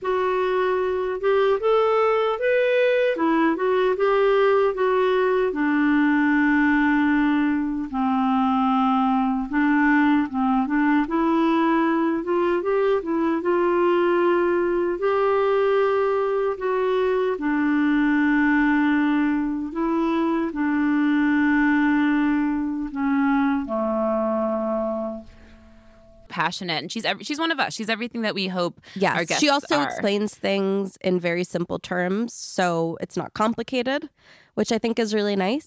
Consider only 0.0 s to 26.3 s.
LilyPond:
\new Staff \with { instrumentName = "clarinet" } { \time 4/4 \tempo 4 = 76 fis'4. g'8 a'4 b'4 | e'8 fis'8 g'4 fis'4 d'4~ | d'2 c'2 | d'4 c'8 d'8 e'4. f'8 |
g'8 e'8 f'2 g'4~ | g'4 fis'4 d'2~ | d'4 e'4 d'2~ | d'4 cis'4 a2 | }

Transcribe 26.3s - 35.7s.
passionate and she's every, she's one of us. She's everything that we hope our guests She also are. explains things in very simple terms, so it's not complicated, which I think is really nice.